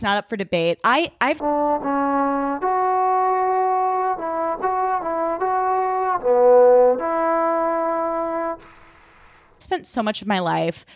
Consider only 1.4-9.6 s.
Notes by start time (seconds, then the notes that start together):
1.40 D4
1.83 C#4
2.61 F#4
4.18 E4
4.61 F#4
5.01 E4
5.40 F#4
6.20 B3
6.99 E4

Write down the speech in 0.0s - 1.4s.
not up for debate. I I've